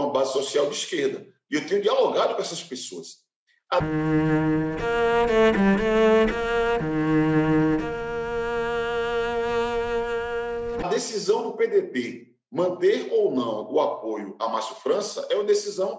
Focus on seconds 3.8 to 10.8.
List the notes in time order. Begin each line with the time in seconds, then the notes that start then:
3.80 D#3
4.79 A#3
5.28 A3
5.56 G3
5.78 A3
6.30 A#3
6.80 D#3
7.79 A#3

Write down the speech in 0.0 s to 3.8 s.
uma base social de esquerda. E eu tenho dialogado com essas pessoas. A